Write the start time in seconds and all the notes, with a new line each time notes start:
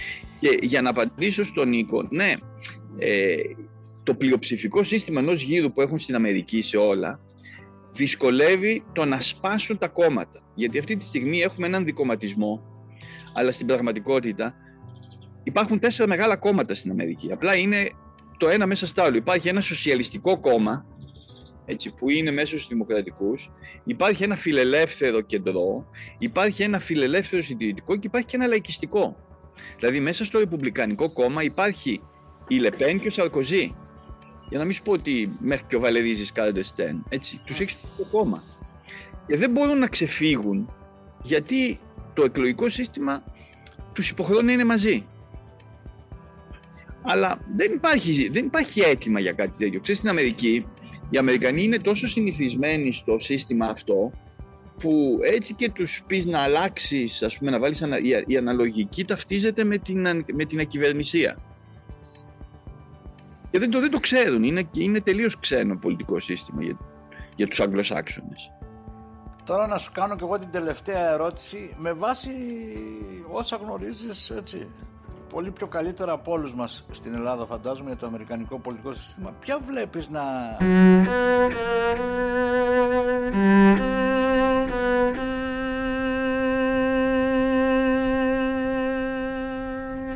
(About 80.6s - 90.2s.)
80.60 F#3
81.06 B3
81.52 A#3
81.96 B3
83.32 G3
83.78 C4
84.69 B3
85.16 C4